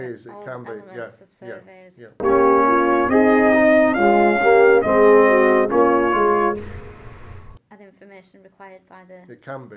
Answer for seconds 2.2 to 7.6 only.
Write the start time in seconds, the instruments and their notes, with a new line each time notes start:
2.20 tuba A#3, trombone C#4, horn G4, trumpet C#5
2.67 horn F4
3.08 tuba C4, horn D#4, trombone G#4, trumpet D#5
3.53 trombone D#4
3.94 trombone G#3, tuba C#4, horn F4, trumpet F5
4.41 trombone A#3, horn G4
4.81 tuba G#3, trombone C4, horn G#4, trumpet D#5
5.27 horn F#4
5.68 tuba A#3, trombone C#4, horn F4, trumpet C#5
6.11 tuba G#3, trombone F4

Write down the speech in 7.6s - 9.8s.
and information required by the It can be.